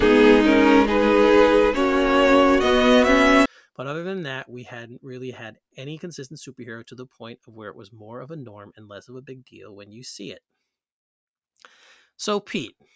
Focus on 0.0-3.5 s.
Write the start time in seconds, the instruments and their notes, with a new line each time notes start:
0.00 cello G#3, viola B3, violin D#4 G#4
0.44 viola C#4, violin A#4
0.86 viola D#4, violin G#4 B4
1.74 cello A#3, viola C#4, violin F#4 C#5
2.60 cello B3, viola B3, violin D#5
3.04 viola C#4, violin E5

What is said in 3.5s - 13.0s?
But other than that, we hadn't really had any consistent superhero to the point of where it was more of a norm and less of a big deal when you see it. So, Pete,